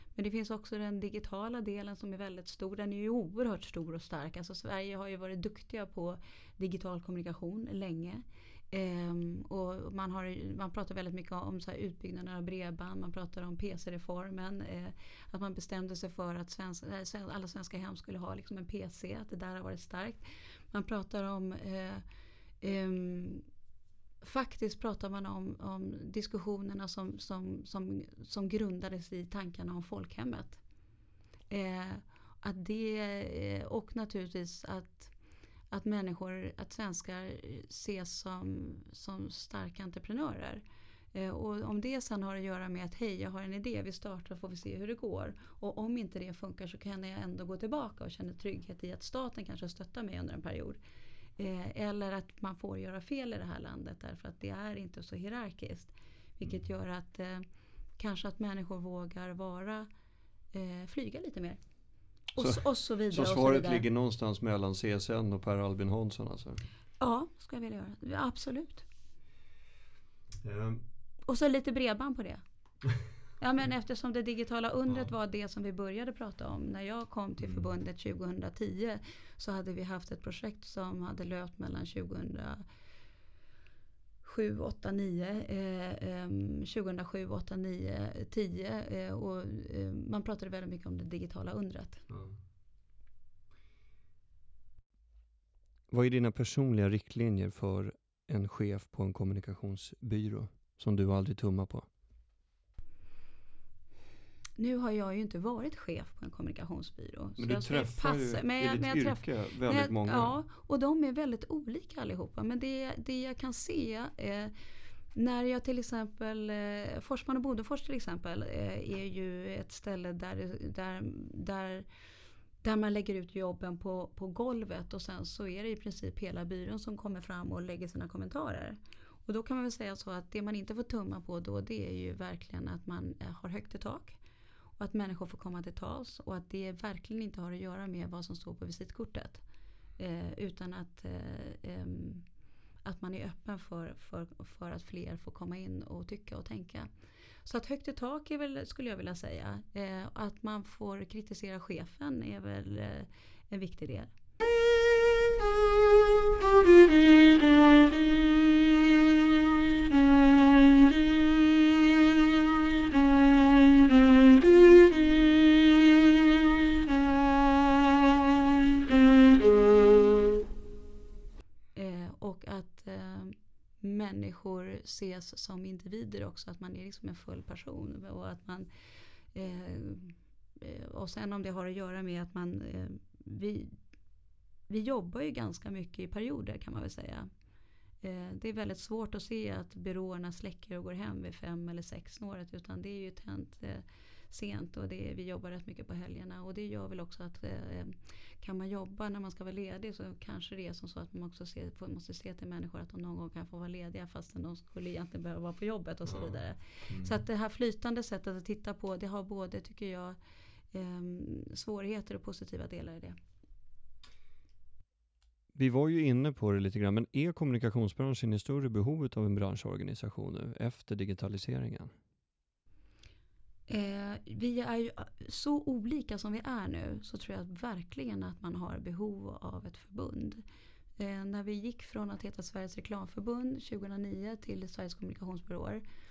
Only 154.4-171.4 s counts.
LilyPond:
\new Staff \with { instrumentName = "viola" } { \time 4/4 \tempo 4 = 120 ais'2 gis'2 | g'8 f'8 dis'4 d'4 dis'4~ | dis'2. cis'4~ | cis'4 dis'2.~ |
dis'4 cis'2 c'4 | f'4 dis'2.~ | dis'4 cis'2.~ | cis'4 c'4 gis2 | }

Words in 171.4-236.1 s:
Eh, och att eh, människor ses som individer också. Att man är liksom en full person. Och att man eh, Eh, och sen om det har att göra med att man eh, vi, vi jobbar ju ganska mycket i perioder kan man väl säga. Eh, det är väldigt svårt att se att byråerna släcker och går hem vid fem eller sex snåret utan det är ju tänt eh, sent och det vi jobbar rätt mycket på helgerna och det gör väl också att eh, kan man jobba när man ska vara ledig så kanske det är som så att man också ser, får- måste se till människor att de någon gång kan få vara lediga fastän de skulle egentligen behöva vara på jobbet och så vidare. Mm. Så att det här flytande sättet att titta på det har både tycker jag ehm, svårigheter och positiva delar i det. Vi var ju inne på det lite grann, men är kommunikationsbranschen i större behov av en branschorganisation nu efter digitaliseringen? Eh, vi är ju eh, så olika som vi är nu så tror jag verkligen att man har behov av ett förbund. Eh, när vi gick från att heta Sveriges reklamförbund 2009 till Sveriges kommunikationsbyråer